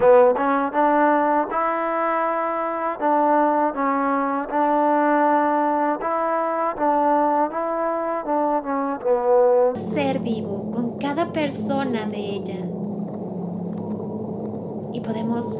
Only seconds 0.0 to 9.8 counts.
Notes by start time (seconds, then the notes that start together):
0.00 B3
0.36 C#4
0.72 D4
1.50 E4
2.99 D4
3.74 C#4
4.49 D4
6.01 E4
6.76 D4
7.50 E4
8.25 D4
8.62 C#4
9.01 B3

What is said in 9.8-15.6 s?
ser vivo, con cada persona de ella. Y podemos